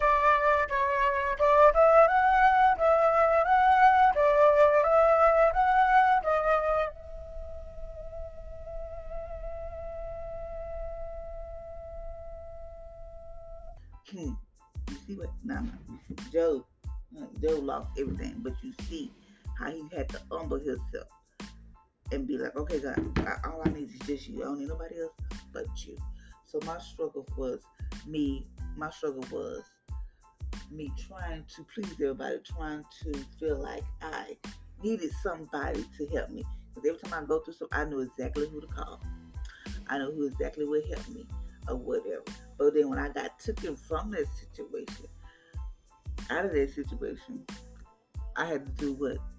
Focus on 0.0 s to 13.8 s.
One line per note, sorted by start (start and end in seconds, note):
0.00 0.68 D5
0.68 1.37 C#5
1.39 1.73 D5
1.74 2.07 E5
2.07 2.76 F#5
2.77 3.44 E5
3.44 4.13 F#5
4.14 4.83 D5
4.83 5.52 E5
5.53 6.22 F#5
6.22 6.88 D#5
6.88 13.77 E5